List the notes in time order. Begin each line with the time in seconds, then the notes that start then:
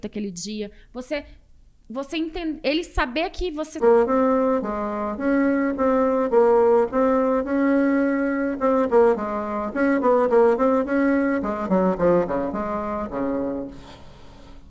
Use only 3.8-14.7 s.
3.80 A#3
4.06 C4
4.62 G#3
5.17 C#4
5.77 C4
6.30 A#3
6.91 C4
7.44 C#4
8.59 C4
8.90 A#3
9.15 G#3
9.74 C#4
10.01 B3
10.29 A#3
10.57 C4
10.85 C#4
11.42 G#3
11.68 F#3
11.98 F3
12.27 C#3
12.52 G#3
13.10 C#3